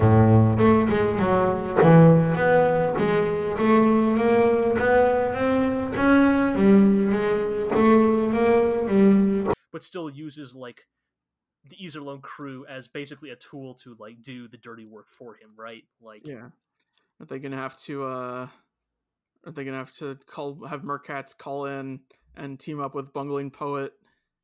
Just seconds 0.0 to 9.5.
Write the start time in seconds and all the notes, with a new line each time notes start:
0.00 A2
0.58 A3
0.89 G#3
1.19 F#3
1.81 E3
2.35 B3
2.98 G#3
3.58 A3
4.17 A#3
4.78 B3
5.34 C4
5.95 C#4
6.55 G3
7.12 G#3
7.74 A3
8.33 A#3
8.87 G3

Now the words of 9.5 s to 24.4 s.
but still uses like the Iserlohn crew as basically a tool to like do the dirty work for him, right? Like yeah. Are they gonna have to uh are they gonna have to call have Merkatz call in and team up with Bungling Poet